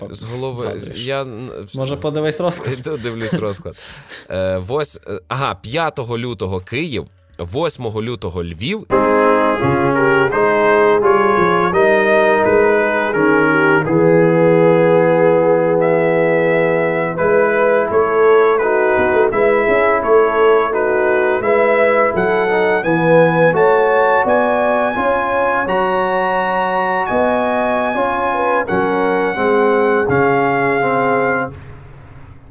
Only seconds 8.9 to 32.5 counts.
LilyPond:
<<
  \new Staff \with { instrumentName = "trumpet" } { \time 4/4 \tempo 4 = 85 gis'4. ais'8 c''4 cis''4 | dis''4 b'4 ais'4 gis'4~ | gis'4.~ gis'16 e''2 b'16~ | b'8. cis''4 b'4 e''4 cis''16~ |
cis''8. b'4 e''4 fis''4 gis''16~ | gis''8. a''4 gis''2 ais''16~ | ais''4.~ ais''16 gis''2~ gis''16 | fis''2 f''2 | }
  \new Staff \with { instrumentName = "horn" } { \time 4/4 dis'4 f'8 g'8 gis'2 | ais'4. gis'4 g'8 gis'4~ | gis'2.~ gis'8. b'16~ | b'8. a'4 fis'4 b'8 gis'8 a'16~ |
a'8. fis'4 b'4 a'4 b'16~ | b'8. cis''4 d''4 cis''4~ cis''16~ | cis''4.~ cis''16 dis''4~ dis''16 cis''8 b'8 | ais'4 gis'2. | }
  \new Staff \with { instrumentName = "trombone" } { \time 4/4 c'4 cis'4 dis'4 f'4 | dis'2 cis'4 b4~ | b2.~ b8. e'16~ | e'4.~ e'16 dis'4 e'4~ e'16~ |
e'8. dis'4 e'4. dis'8 b16~ | b8. fis'2 f'4 fis'16~ | fis'2. f'4 | cis'4 c'4 cis'4 c'4 | }
  \new Staff \with { instrumentName = "tuba" } { \time 4/4 gis4 cis4 gis4 g8 f8 | g4 gis4 dis4 e4~ | e2.~ e8. gis16~ | gis8. a4. b16 a16 gis8 cis'8 a16~ |
a4.~ a16 gis4 fis4 e16~ | e8. a4 b4 cis'4 fis16~ | fis4.~ fis16 b4~ b16 cis'4 | fis4 gis4 cis2 | }
>>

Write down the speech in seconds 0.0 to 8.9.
З голови згадуєш? я Може, подивись розклад? Дивлюсь розклад. Е, вось, е, ага, 5 лютого Київ, 8 лютого Львів